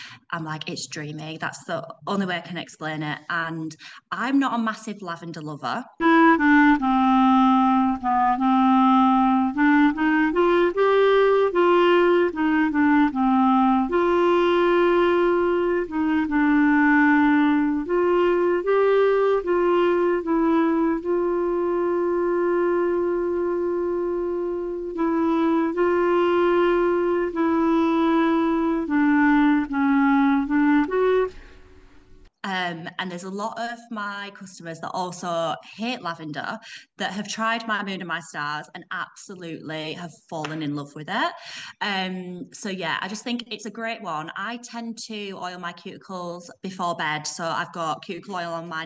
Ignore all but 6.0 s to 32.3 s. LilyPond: \new Staff \with { instrumentName = "clarinet" } { \time 4/4 \tempo 4 = 76 e'8 d'8 c'4. b8 c'4~ | c'8 d'8 dis'8 f'8 g'4 f'4 | dis'8 d'8 c'4 f'2~ | f'8 dis'8 d'2 f'4 |
g'4 f'4 e'4 f'4~ | f'1 | e'4 f'2 e'4~ | e'4 d'4 cis'4 d'8 fis'8 | }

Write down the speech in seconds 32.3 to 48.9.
Um, and there's a lot of my customers that also hate lavender that have tried my moon and my stars and absolutely have fallen in love with it. Um, so yeah, I just think it's a great one. I tend to oil my cuticles before bed, so I've got cuticle oil on my